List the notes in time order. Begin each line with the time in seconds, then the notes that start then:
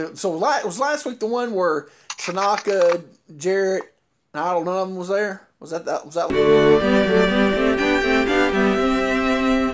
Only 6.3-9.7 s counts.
6.30 D3 A3 F#4 D5
6.79 G3 B3 G4
7.05 F#3 A3
7.28 G3 B3
7.54 A3 C4
7.77 B3 D4 G5
8.02 A3 C4
8.27 B3 D4 F5
8.52 G3 B3 E5
8.76 C4